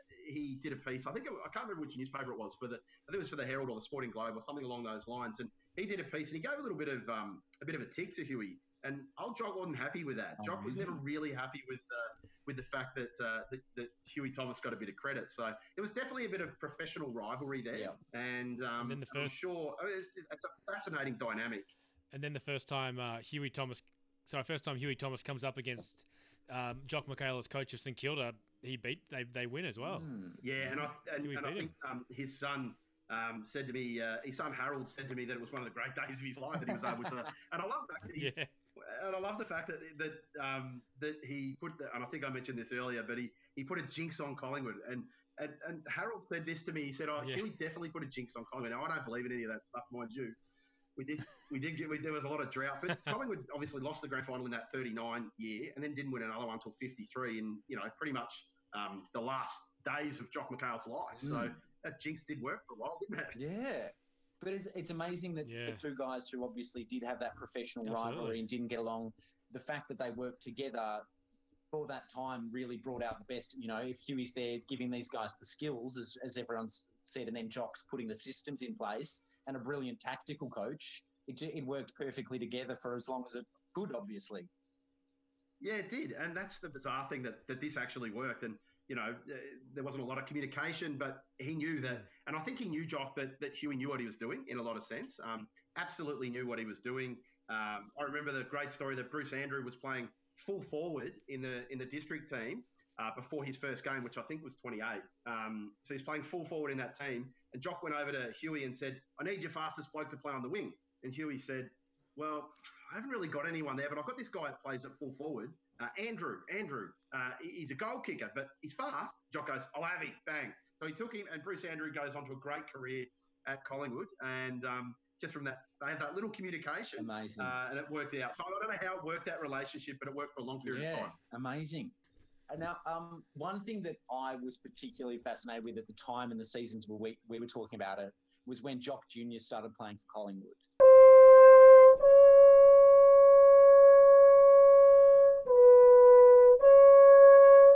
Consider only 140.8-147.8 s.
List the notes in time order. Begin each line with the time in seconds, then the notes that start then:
140.80 C5
141.99 C#5
145.46 B4
146.60 C#5